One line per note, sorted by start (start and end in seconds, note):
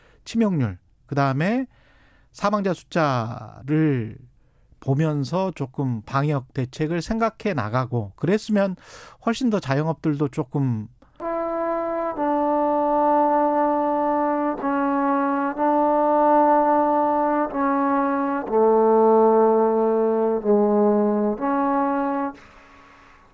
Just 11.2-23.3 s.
11.20 12.15 E4
12.15 14.57 D4
14.61 15.55 C#4
15.55 17.49 D4
17.49 18.46 C#4
18.48 20.41 A3
20.41 21.37 G#3
21.37 22.34 C#4